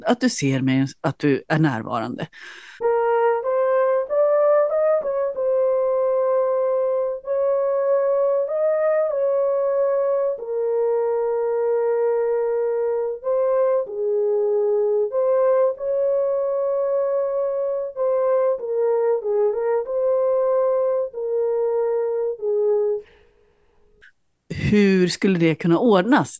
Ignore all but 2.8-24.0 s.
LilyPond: \new Staff \with { instrumentName = "horn" } { \time 4/4 \tempo 4 = 95 ais'4 c''4 d''4 dis''8 cis''8 | c''2. cis''4~ | cis''4 dis''4 cis''2 | ais'1~ |
ais'8 c''4 gis'2 c''8~ | c''8 cis''2.~ cis''8 | c''4 ais'4 gis'8 ais'8 c''4~ | c''4 ais'2 gis'4 | }